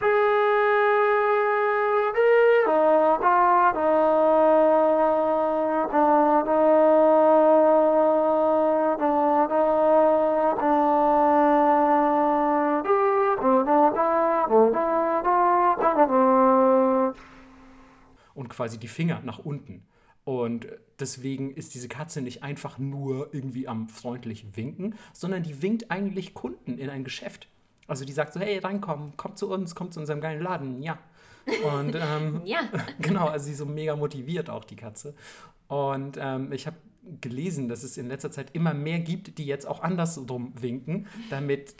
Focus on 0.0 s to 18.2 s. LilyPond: \new Staff \with { instrumentName = "trombone" } { \time 4/4 \tempo 4 = 112 gis'1 | ais'4 dis'4 f'4 dis'4~ | dis'2. d'4 | dis'1~ |
dis'8. d'4 dis'2 d'16~ | d'1 | g'4 c'8 d'8 e'4 a8 e'8~ | e'8 f'4 e'16 d'16 c'2 | }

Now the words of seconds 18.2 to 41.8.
und quasi die Finger nach unten. Und deswegen ist diese Katze nicht einfach nur irgendwie am freundlich winken, sondern die winkt eigentlich Kunden in ein Geschäft. Also die sagt so, hey, reinkommen, kommt zu uns, kommt zu unserem geilen Laden, ja. Und ähm, ja. genau, also sie ist so mega motiviert auch, die Katze. Und ähm, ich habe gelesen, dass es in letzter Zeit immer mehr gibt, die jetzt auch andersrum winken, damit,